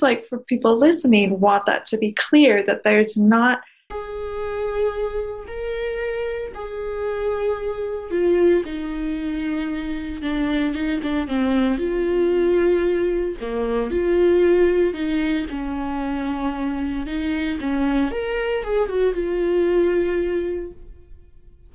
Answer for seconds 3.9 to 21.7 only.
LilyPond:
\new Staff \with { instrumentName = "viola" } { \time 4/4 \tempo 4 = 114 gis'2. ais'4~ | ais'4 gis'2. | f'4 dis'2. | d'4 dis'8 d'8 c'4 f'4~ |
f'2 ais4 f'4~ | f'4 dis'4 cis'2~ | cis'4 dis'4 cis'4 ais'4 | gis'8 fis'8 f'2. | }